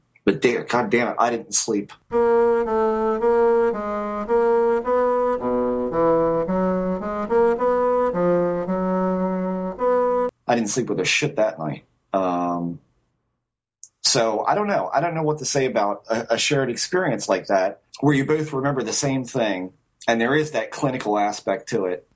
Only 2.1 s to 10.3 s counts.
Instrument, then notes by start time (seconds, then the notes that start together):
bassoon
2.11 A#3
2.65 A3
3.20 A#3
3.72 G#3
4.27 A#3
4.83 B3
5.39 B2
5.90 E3
6.46 F#3
7.00 G#3
7.28 A#3
7.57 B3
8.12 F3
8.66 F#3
9.77 B3